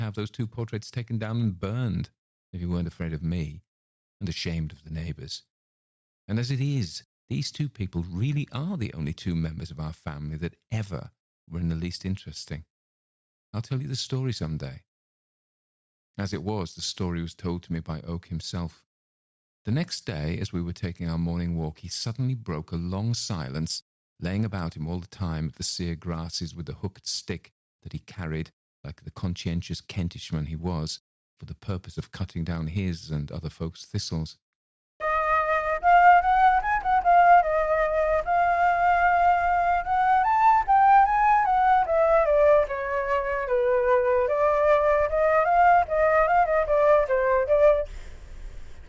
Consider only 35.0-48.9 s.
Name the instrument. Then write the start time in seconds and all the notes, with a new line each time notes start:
flute
35.00 D#5
35.81 F5
36.21 F#5
36.62 G#5
36.82 F#5
37.03 F5
37.42 D#5
38.24 F5
39.84 F#5
40.23 A5
40.67 G5
41.05 G#5
41.45 F#5
41.85 E5
42.25 D5
42.68 C#5
43.47 B4
44.28 D5
45.09 D#5
45.44 F5
45.87 D#5
46.27 F5
46.45 D#5
46.66 D5
47.08 C5
47.47 D5